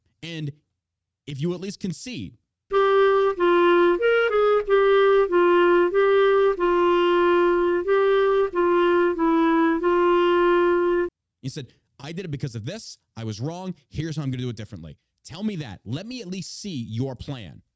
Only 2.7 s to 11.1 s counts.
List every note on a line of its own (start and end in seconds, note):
2.71 3.35 G4
3.36 3.98 F4
3.98 4.29 A#4
4.29 4.61 G#4
4.67 5.28 G4
5.28 5.90 F4
5.90 6.55 G4
6.57 7.84 F4
7.84 8.48 G4
8.52 9.15 F4
9.15 9.79 E4
9.80 11.09 F4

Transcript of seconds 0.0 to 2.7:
And if you at least concede,